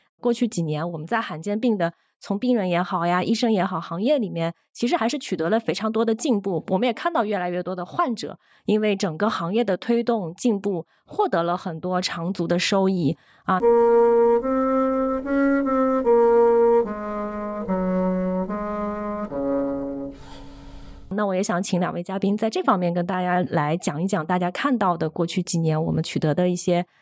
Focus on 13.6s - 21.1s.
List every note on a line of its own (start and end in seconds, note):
13.60 14.41 A#3
14.41 15.22 C4
15.24 15.63 C#4
15.63 16.03 C4
16.03 16.84 A#3
16.84 17.65 G#3
17.67 18.47 F#3
18.47 19.28 G#3
19.29 20.10 C#3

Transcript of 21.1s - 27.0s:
那我也想请两位嘉宾在这方面跟大家来讲一讲，大家看到的过去几年我们取得的一些